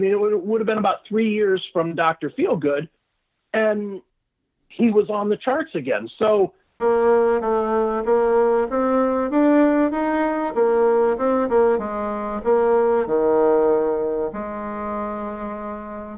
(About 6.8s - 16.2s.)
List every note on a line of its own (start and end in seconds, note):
6.80 7.41 A#3
7.41 8.03 A3
8.05 8.67 A#3
8.70 9.30 C4
9.30 9.91 D4
9.91 10.53 D#4
10.54 11.17 A#3
11.17 11.48 C4
11.49 11.78 A#3
11.78 12.41 G#3
12.44 13.06 A#3
13.06 14.31 D#3
14.32 16.18 G#3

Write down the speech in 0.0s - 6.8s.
mean, it would, it would have been about three years from Doctor Feelgood, and he was on the charts again. So